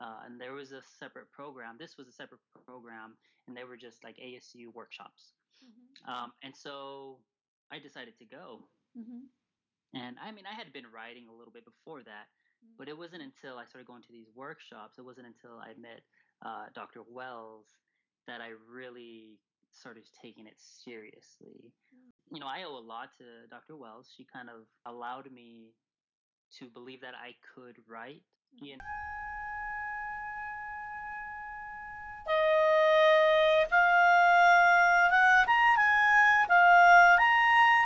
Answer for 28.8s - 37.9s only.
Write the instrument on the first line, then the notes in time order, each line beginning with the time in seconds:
clarinet
28.80 G#5
32.26 D#5
33.70 F5
35.10 F#5
35.47 A#5
35.76 G#5
36.48 F5
37.18 A#5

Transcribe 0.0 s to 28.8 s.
Uh, and there was a separate program. This was a separate program, and they were just like ASU workshops. Mm-hmm. Um, and so I decided to go. Mm-hmm. And I mean, I had been writing a little bit before that, Mm. but it wasn't until I started going to these workshops, it wasn't until I met uh, Dr. Wells that I really started taking it seriously. You know, I owe a lot to Dr. Wells. She kind of allowed me to believe that I could write, you Mhm.